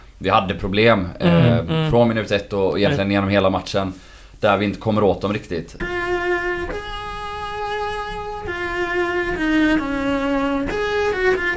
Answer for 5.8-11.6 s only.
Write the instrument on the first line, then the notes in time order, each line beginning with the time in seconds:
cello
5.80 F4
6.71 G#4
8.47 F4
9.36 D#4
9.78 C#4
10.70 G#4
11.12 F#4
11.35 F4